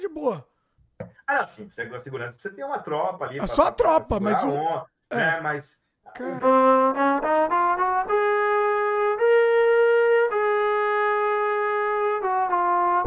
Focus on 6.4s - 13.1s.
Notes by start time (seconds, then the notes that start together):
6.41 C4
6.94 C#4
7.23 D#4
7.50 F4
7.77 F#4
8.08 G#4
9.18 A#4
10.30 G#4
12.22 F#4
12.49 F4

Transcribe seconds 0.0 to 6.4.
de boa. Ah, sim, você é segurança, você tem uma tropa ali. É só a tropa, mas o... On, é. né, mas o